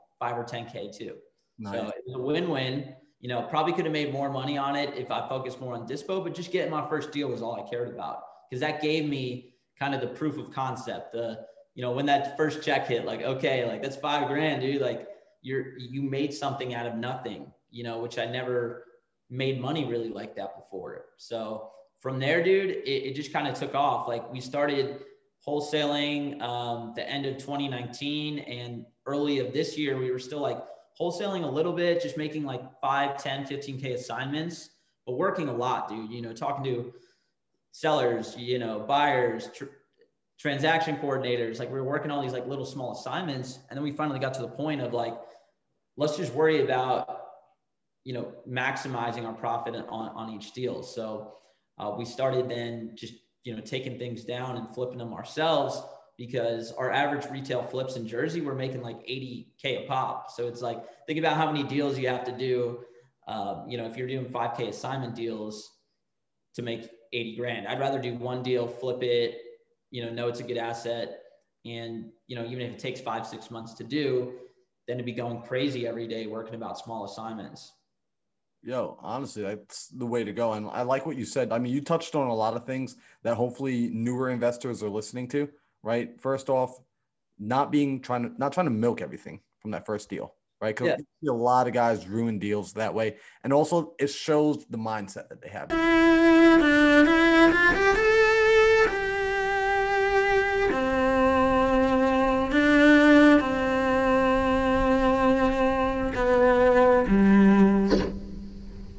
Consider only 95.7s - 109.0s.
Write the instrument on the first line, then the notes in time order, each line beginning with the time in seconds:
cello
95.70 E4
96.60 D4
97.05 E4
97.51 F4
97.74 G4
97.95 A4
98.87 G4
100.71 C4
102.51 D4
103.40 C4
106.15 B3
107.07 G3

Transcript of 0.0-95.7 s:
five or 10K too. Nice. So it was a win win. You know, probably could have made more money on it if I focused more on Dispo, but just getting my first deal was all I cared about because that gave me kind of the proof of concept. The, you know, when that first check hit, like, okay, like that's five grand, dude. Like you're, you made something out of nothing, you know, which I never, made money really like that before. So from there, dude, it, it just kind of took off. Like we started wholesaling um, the end of 2019 and early of this year, we were still like wholesaling a little bit, just making like 5, 10, 15K assignments, but working a lot, dude, you know, talking to sellers, you know, buyers, tr- transaction coordinators. Like we were working all these like little small assignments. And then we finally got to the point of like, let's just worry about you know, maximizing our profit on, on each deal. So uh, we started then just, you know, taking things down and flipping them ourselves because our average retail flips in Jersey, we're making like 80K a pop. So it's like, think about how many deals you have to do. Um, you know, if you're doing 5K assignment deals to make 80 grand, I'd rather do one deal, flip it, you know, know it's a good asset. And, you know, even if it takes five, six months to do, then to be going crazy every day working about small assignments. Yo, honestly, that's the way to go. And I like what you said. I mean, you touched on a lot of things that hopefully newer investors are listening to, right? First off, not being trying to not trying to milk everything from that first deal, right? Because yeah. a lot of guys ruin deals that way. And also it shows the mindset that they have.